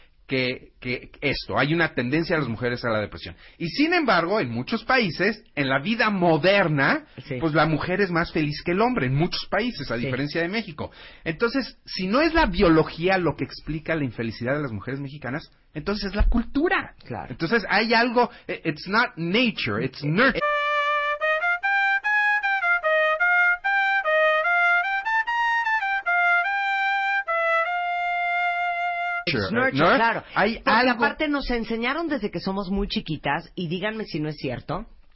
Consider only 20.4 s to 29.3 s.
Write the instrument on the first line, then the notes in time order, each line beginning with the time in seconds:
trumpet
20.40 D5
21.20 D#5
21.40 F5
21.62 G5
22.03 G#5
22.41 G5
22.61 F5
22.82 D#5
23.19 F5
23.63 G5
24.04 D#5
24.43 F5
24.83 G5
25.05 A5
25.26 A#5
25.64 A5
25.81 G5
26.05 F5
26.43 G5
27.26 E5
27.64 F5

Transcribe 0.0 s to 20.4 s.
que, que esto, hay una tendencia a las mujeres a la depresión. Y sin embargo, en muchos países, en la vida moderna, Sí. pues la mujer es más feliz que el hombre, en muchos países, a Sí. diferencia de México. Entonces, si no es la biología lo que explica la infelicidad de las mujeres mexicanas, entonces es la cultura. Claro. Entonces hay algo, eh, it's not nature, it's nurture.